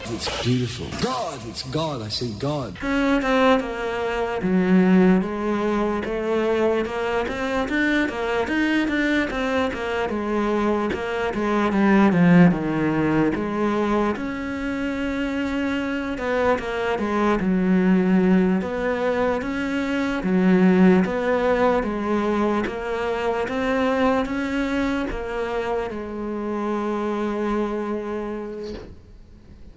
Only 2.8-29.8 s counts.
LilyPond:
\new Staff \with { instrumentName = "cello" } { \time 4/4 \tempo 4 = 74 cis'8 c'8 ais4 fis4 gis4 | a4 ais8 c'8 d'8 ais8 dis'8 d'8 | c'8 ais8 gis4 ais8 gis8 g8 f8 | dis4 gis4 cis'2~ |
cis'8 b8 ais8 gis8 fis4. b8~ | b8 cis'4 fis4 b4 gis8~ | gis8 ais4 c'4 cis'4 ais8~ | ais8 gis2.~ gis8 | }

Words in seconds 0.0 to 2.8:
It's beautiful. God, it's God. I say God.